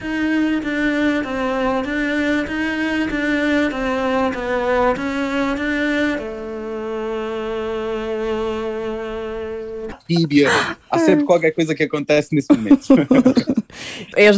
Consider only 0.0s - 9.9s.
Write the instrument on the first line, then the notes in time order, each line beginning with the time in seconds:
cello
0.00 D#4
0.62 D4
1.24 C4
1.84 D4
2.47 D#4
3.10 D4
3.71 C4
4.34 B3
4.96 C#4
5.57 D4
6.18 A3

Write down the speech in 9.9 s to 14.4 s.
tíbia. Há sempre qualquer coisa que acontece nesse momento. És